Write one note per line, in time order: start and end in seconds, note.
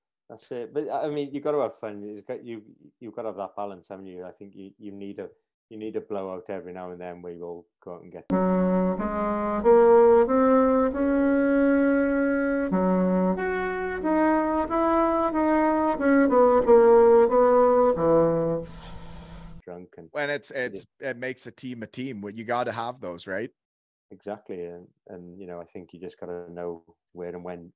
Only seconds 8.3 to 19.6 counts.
8.30 8.95 F#3
8.97 9.62 G#3
9.62 10.26 A#3
10.26 10.91 C4
10.92 12.71 C#4
12.71 13.36 F#3
13.36 14.01 F#4
14.02 14.67 D#4
14.69 15.32 E4
15.32 15.97 D#4
15.98 16.28 C#4
16.28 16.61 B3
16.65 17.28 A#3
17.28 17.93 B3
17.95 18.60 E3